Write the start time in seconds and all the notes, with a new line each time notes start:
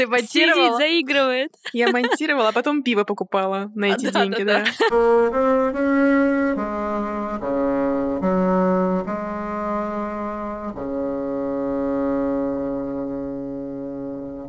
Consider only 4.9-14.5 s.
4.90 A#3
5.31 C4
5.72 C#4
6.56 G#3
7.40 C#3
8.20 F#3
9.06 G#3
10.75 C#3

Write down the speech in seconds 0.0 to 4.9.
ты монтировала? Сидит, заигрывает. Я монтировала, а потом пиво покупала на эти да, деньги, да, да.